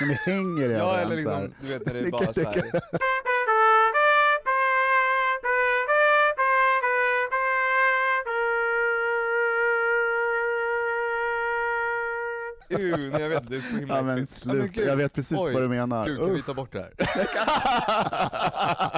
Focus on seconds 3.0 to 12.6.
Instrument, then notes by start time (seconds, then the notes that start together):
trumpet
3.00 C5
3.25 B4
3.46 A4
3.93 D5
4.46 C5
5.43 B4
5.87 D5
6.37 C5
6.81 B4
7.31 C5
8.25 A#4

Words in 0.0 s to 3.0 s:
Men det hänger i Ja eller liksom, du vet när det är bara såhär,